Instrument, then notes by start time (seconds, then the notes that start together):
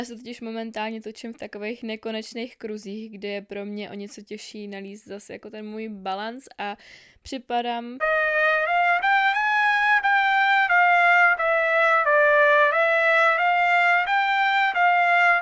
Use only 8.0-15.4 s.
trumpet
8.00 D#5
8.66 F5
9.01 G5
9.34 G#5
10.03 G5
10.69 F5
11.38 E5
12.05 D5
12.72 E5
13.38 F5
14.06 G5
14.74 F5